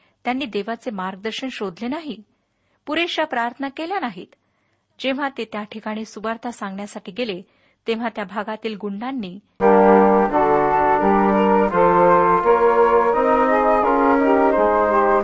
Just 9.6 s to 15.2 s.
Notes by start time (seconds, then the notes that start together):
9.60 G3 A#3 D4 G4
10.29 D3 D4 F#4 A4
10.99 G3 G4 A#4
11.35 A#4
11.70 F3 F4 A4 C5
12.42 A#3 A#4 C#5
13.11 C4 D#4 D#5
13.47 G#4
13.82 C#4 F4 A#4
14.19 D#4 G4
14.51 G#3 G#4 C5
14.88 G4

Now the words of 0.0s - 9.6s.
त्यांनी देवाचे मार्गदर्शन शोधले नाही पुरेशा प्रार्थना केल्या नाहीत. जेव्हा ते त्या ठिकाणी सुवार्ता सांगण्यासाठी गेले तेव्हा त्या भागातील गुंडांनी